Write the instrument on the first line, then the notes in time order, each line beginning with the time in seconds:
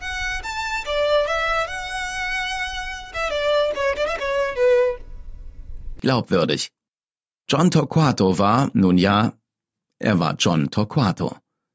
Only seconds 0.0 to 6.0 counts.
violin
0.00 F#5
0.43 A5
0.85 D5
1.27 E5
1.67 F#5
3.13 E5
3.30 D5
3.75 C#5
3.96 D5
4.07 E5
4.19 C#5
4.55 B4